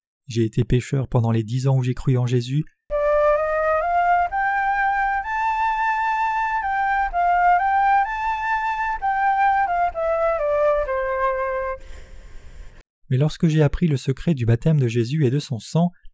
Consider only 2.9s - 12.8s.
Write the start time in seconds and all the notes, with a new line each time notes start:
2.90 D5
3.36 D#5
3.81 F5
4.30 G5
5.23 A5
6.62 G5
7.12 F5
7.58 G5
8.04 A5
9.01 G5
9.67 F5
9.94 E5
10.38 D5
10.86 C5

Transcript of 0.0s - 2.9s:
J'ai été pécheur pendant les dix ans où j'ai cru en Jésus,